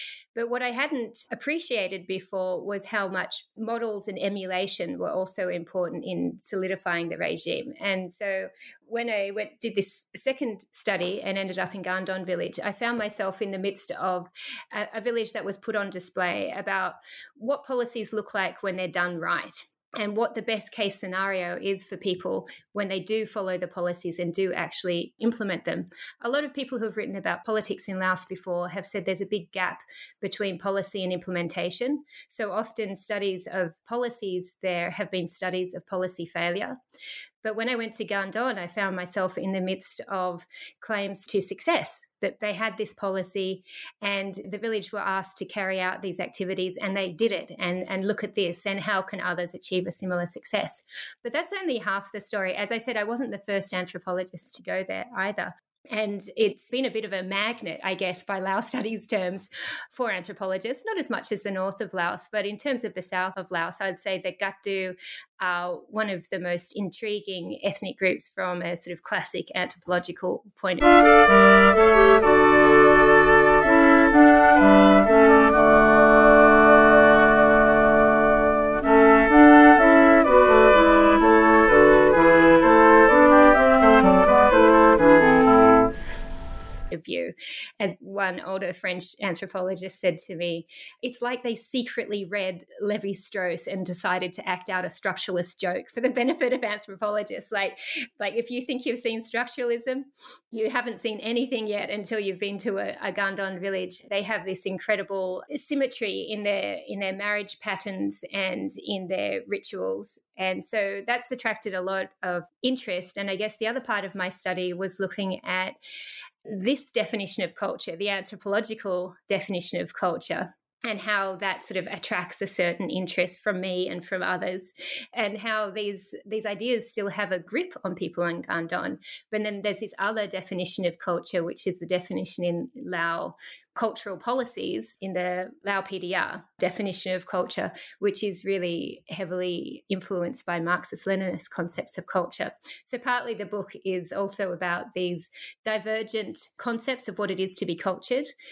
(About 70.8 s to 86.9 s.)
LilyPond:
<<
  \new Staff \with { instrumentName = "flute" } { \time 4/4 \tempo 4 = 127 f''4 e''2 d''4~ | d''2 e''4 fis''4 | e''4. d''2~ d''8~ | d''1~ |
d''4 e''4 fis''4 e''4 | d''2 cis''4 b'4~ | b'4 c''4 d''4 e''4 | d''4 c''4 b'8 a'4. | }
  \new Staff \with { instrumentName = "oboe" } { \time 4/4 e''8 d''4. cis''4 a'4~ | a'1 | b'4 a'4 fis'2~ | fis'1~ |
fis'4 a'2. | b'2 a'2 | gis'4 a'4. g'4 c''8 | a'8 b'4 a'8 gis'4 e'4 | }
  \new Staff \with { instrumentName = "clarinet" } { \time 4/4 f'8 a'8 ais'4 a'8 g'8 fis'4~ | fis'2 e'4 d'4~ | d'4 cis'4 a2~ | a1~ |
a4 cis'4 d'4 e'4 | fis'4 e'2 fis'4 | e'2 d'4 c'4~ | c'8 b8 e'4 d'8 c'4. | }
  \new Staff \with { instrumentName = "bassoon" } { \time 4/4 d'4 g4 a4 d4~ | d2 cis'4 d'4 | g4 a4 d2~ | d1~ |
d4 a4 d'4 cis'4 | b8 a8 gis4 a4 d4 | e4 a4 b4 c'8 a8 | fis8 gis8 a4 e4 a,4 | }
>>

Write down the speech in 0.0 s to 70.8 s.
But what I hadn't appreciated before was how much models and emulation were also important in solidifying the regime. And so, when I went did this second study and ended up in Gandon village, I found myself in the midst of a, a village that was put on display about what policies look like when they're done right and what the best case scenario is for people when they do follow the policies and do actually implement them. A lot of people who have written about politics in Laos before have said there's a big gap between policy and implementation. So often, studies of policies there have been studies of policy failure. But when I went to Gandon, I found myself in the midst of claims to success that they had this policy and the village were asked to carry out these activities and they did it and, and look at this and how can others achieve a similar success. But that's only half the story. As I said, I wasn't the first anthropologist to go there either. And it's been a bit of a magnet, I guess, by Laos studies terms for anthropologists, not as much as the north of Laos, but in terms of the south of Laos, I'd say that Gatu are one of the most intriguing ethnic groups from a sort of classic anthropological point